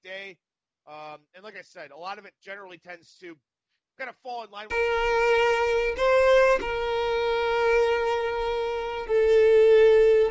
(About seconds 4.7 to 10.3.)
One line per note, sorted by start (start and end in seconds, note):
4.70 5.95 A#4
5.96 6.59 C5
6.60 9.06 A#4
9.06 10.31 A4